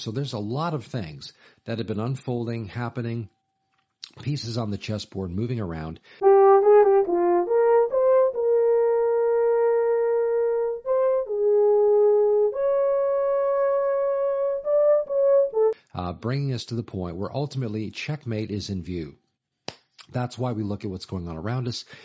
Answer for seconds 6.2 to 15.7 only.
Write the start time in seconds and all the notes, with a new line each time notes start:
6.21 G4
6.62 G#4
6.83 G4
7.07 F4
7.46 A#4
7.91 C5
8.33 A#4
10.85 C5
11.26 G#4
12.52 C#5
14.64 D5
15.06 C#5
15.52 A4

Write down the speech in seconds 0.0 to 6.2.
So there's a lot of things that have been unfolding, happening, pieces on the chessboard moving around,